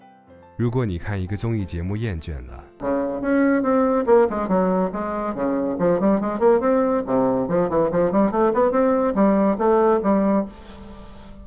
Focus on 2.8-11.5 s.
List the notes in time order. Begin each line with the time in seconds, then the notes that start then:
2.80 C#3
3.21 C#4
3.62 C4
4.06 A#3
4.29 G#3
4.48 F#3
4.92 G#3
5.34 C#3
5.78 F3
6.00 G3
6.20 G#3
6.39 A#3
6.60 C4
7.06 C3
7.48 F3
7.69 E3
7.91 F3
8.11 G3
8.31 A3
8.53 B3
8.71 C4
9.14 G3
9.58 A3
10.02 G3